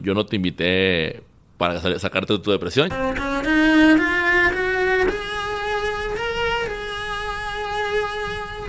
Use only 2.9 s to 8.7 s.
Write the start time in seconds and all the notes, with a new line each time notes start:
2.90 C4
3.18 C#4
3.44 D#4
3.98 F4
4.52 F#4
5.08 G#4
6.16 A#4
6.66 G#4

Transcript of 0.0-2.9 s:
yo no te invité para sacarte de tu depresión.